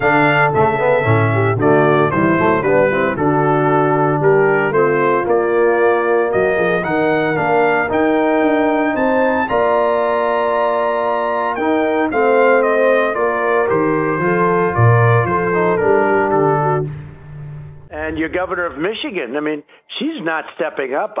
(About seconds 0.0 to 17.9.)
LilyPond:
<<
  \new Staff \with { instrumentName = "trumpet" } { \time 4/4 \tempo 4 = 114 f''4 e''2 d''4 | c''4 b'4 a'2 | ais'4 c''4 d''2 | dis''4 fis''4 f''4 g''4~ |
g''4 a''4 ais''2~ | ais''2 g''4 f''4 | dis''4 d''4 c''2 | d''4 c''4 ais'4 a'4 | }
  \new Staff \with { instrumentName = "horn" } { \time 4/4 a'2~ a'8 g'8 fis'4 | e'4 d'8 e'8 fis'2 | g'4 f'2. | fis'8 gis'8 ais'2.~ |
ais'4 c''4 d''2~ | d''2 ais'4 c''4~ | c''4 ais'2 a'4 | ais'4 a'4. g'4 fis'8 | }
  \new Staff \with { instrumentName = "trombone" } { \time 4/4 d'4 a8 b8 cis'4 a4 | g8 a8 b8 c'8 d'2~ | d'4 c'4 ais2~ | ais4 dis'4 d'4 dis'4~ |
dis'2 f'2~ | f'2 dis'4 c'4~ | c'4 f'4 g'4 f'4~ | f'4. dis'8 d'2 | }
  \new Staff \with { instrumentName = "tuba" } { \time 4/4 d4 cis4 a,4 d4 | e8 fis8 g4 d2 | g4 a4 ais2 | fis8 f8 dis4 ais4 dis'4 |
d'4 c'4 ais2~ | ais2 dis'4 a4~ | a4 ais4 dis4 f4 | ais,4 f4 g4 d4 | }
>>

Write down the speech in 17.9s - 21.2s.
And your governor of Michigan, I mean, she's not stepping up.